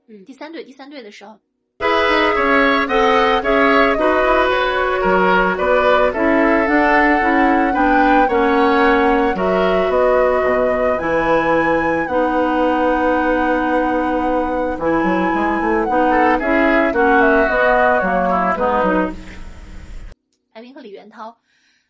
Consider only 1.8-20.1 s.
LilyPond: <<
  \new Staff \with { instrumentName = "flute" } { \time 4/4 \tempo 4 = 111 e''2 fis''4 e''4 | dis''4 cis''2 d''4 | e''4 fis''2 g''4 | fis''2 e''4 dis''4~ |
dis''4 gis''2 fis''4~ | fis''1 | gis''2 fis''4 e''4 | fis''8 e''8 dis''4 cis''4 b'4 | }
  \new Staff \with { instrumentName = "oboe" } { \time 4/4 b'4 cis''4 dis''4 cis''4 | b'2 ais'4 b'4 | a'2. b'4 | cis''2 ais'4 b'4~ |
b'1~ | b'1~ | b'2~ b'8 a'8 gis'4 | fis'2~ fis'8 e'8 dis'4 | }
  \new Staff \with { instrumentName = "clarinet" } { \time 4/4 gis'2 a'4 gis'4 | fis'1 | e'4 d'4 e'4 d'4 | cis'2 fis'2~ |
fis'4 e'2 dis'4~ | dis'1 | e'2 dis'4 e'4 | cis'4 b4 ais4 b8 dis'8 | }
  \new Staff \with { instrumentName = "bassoon" } { \time 4/4 e'8 dis'8 cis'4 c'4 cis'4 | dis'8 e'8 fis'4 fis4 b4 | cis'4 d'4 cis'4 b4 | ais2 fis4 b4 |
b,4 e2 b4~ | b1 | e8 fis8 gis8 a8 b4 cis'4 | ais4 b4 fis4 gis8 fis8 | }
>>